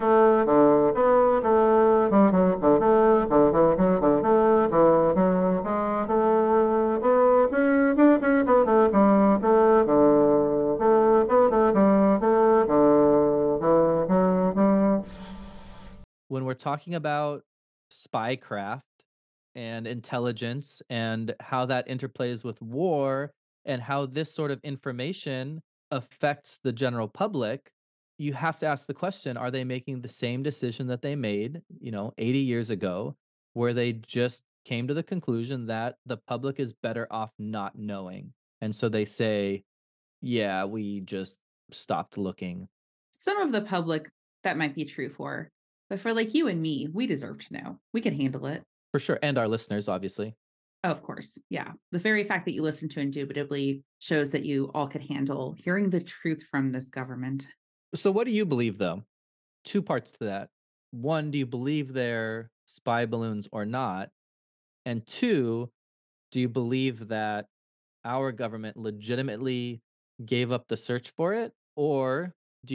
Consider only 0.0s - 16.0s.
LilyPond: \new Staff \with { instrumentName = "bassoon" } { \time 4/4 \tempo 4 = 128 a4 d4 b4 a4~ | a8 g8 fis8 d8 a4 d8 e8 | fis8 d8 a4 e4 fis4 | gis4 a2 b4 |
cis'4 d'8 cis'8 b8 a8 g4 | a4 d2 a4 | b8 a8 g4 a4 d4~ | d4 e4 fis4 g4 | }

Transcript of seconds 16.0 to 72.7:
when we're talking about spycraft and intelligence and how that interplays with war and how this sort of information affects the general public you have to ask the question are they making the same decision that they made you know 80 years ago where they just came to the conclusion that the public is better off not knowing. And so they say, yeah, we just stopped looking. Some of the public that might be true for, but for like you and me, we deserve to know. We can handle it. For sure. And our listeners, obviously. Of course. Yeah. The very fact that you listen to Indubitably shows that you all could handle hearing the truth from this government. So, what do you believe, though? Two parts to that. One, do you believe they're spy balloons or not? And two, do you believe that our government legitimately gave up the search for it? Or do